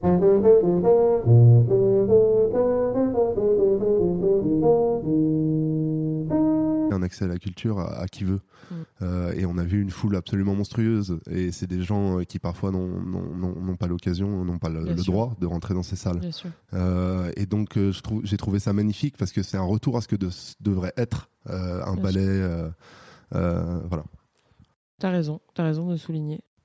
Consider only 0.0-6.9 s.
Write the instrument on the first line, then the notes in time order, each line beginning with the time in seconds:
tuba
0.02 F3
0.20 G3
0.43 A3
0.62 F3
0.83 A#3
1.24 A#2
1.69 G3
2.08 A3
2.53 B3
2.94 C4
3.14 A#3
3.35 G#3
3.57 G3
3.79 G#3
3.99 F3
4.21 G3
4.41 D#3
4.61 A#3
5.02 D#3
6.29 D#4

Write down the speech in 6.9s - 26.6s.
un accès à la culture à, à qui veut Mm. Euh, et on a vu une foule absolument monstrueuse et c'est des gens euh, qui parfois n'ont pas l'occasion n'ont pas le, droit de rentrer dans ces salles. Euh, et donc euh, je trouve j'ai trouvé ça magnifique parce que c'est un retour à ce que de- devrait être euh, un Bien ballet euh, euh, voilà T'as raison. T'as raison de souligner.